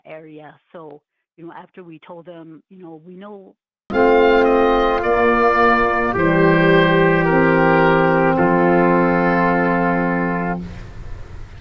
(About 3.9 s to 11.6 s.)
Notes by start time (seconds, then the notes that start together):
3.90 A3 C4 F4 F5
4.44 D#5
5.02 A#3 D5
6.13 E3 G3 G4 C5
7.24 C4 A#4
8.36 F3 F4 A4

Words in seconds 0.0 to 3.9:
area. So, you know, after we told them, you know, we know